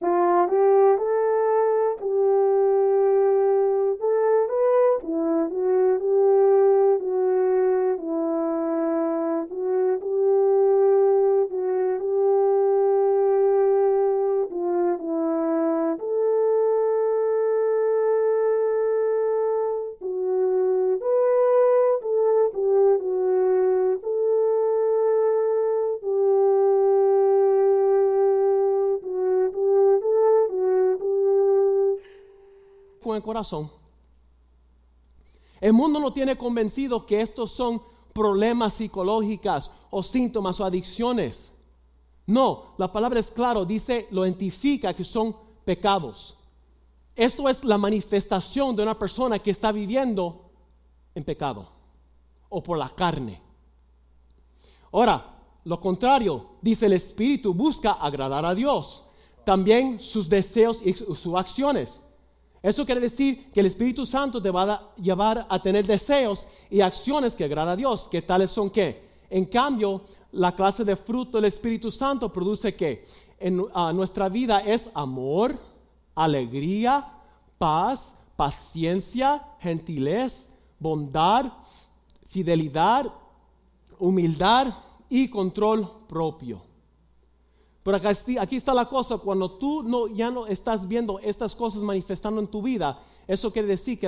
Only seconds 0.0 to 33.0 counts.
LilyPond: \new Staff \with { instrumentName = "horn" } { \time 4/4 \tempo 4 = 60 f'8 g'8 a'4 g'2 | a'8 b'8 e'8 fis'8 g'4 fis'4 | e'4. fis'8 g'4. fis'8 | g'2~ g'8 f'8 e'4 |
a'1 | fis'4 b'4 a'8 g'8 fis'4 | a'2 g'2~ | g'4 fis'8 g'8 a'8 fis'8 g'4 | }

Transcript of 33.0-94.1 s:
con el corazón. El mundo no tiene convencido que estos son problemas psicológicos o síntomas o adicciones. No, la palabra es claro, dice, lo identifica que son pecados. Esto es la manifestación de una persona que está viviendo en pecado o por la carne. Ahora, lo contrario, dice el Espíritu busca agradar a Dios. También sus deseos y sus acciones. Eso quiere decir que el Espíritu Santo te va a llevar a tener deseos y acciones que agrada a Dios, que tales son que. En cambio, la clase de fruto del Espíritu Santo produce que en nuestra vida es amor, alegría, paz, paciencia, gentilez, bondad, fidelidad, humildad y control propio. Pero aquí, está la cosa, cuando tú ya no estás viendo estas cosas manifestando en tu vida, eso quiere decir que